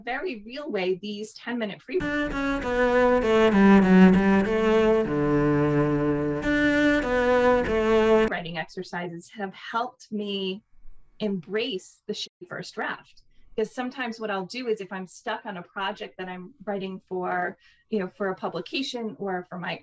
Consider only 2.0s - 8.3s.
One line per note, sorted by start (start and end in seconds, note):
2.00 2.31 D4
2.31 2.62 C#4
2.62 3.22 B3
3.22 3.52 A3
3.52 3.82 G3
3.82 4.13 F#3
4.15 4.45 G3
4.45 5.05 A3
5.05 6.42 D3
6.42 7.03 D4
7.03 7.64 B3
7.67 8.28 A3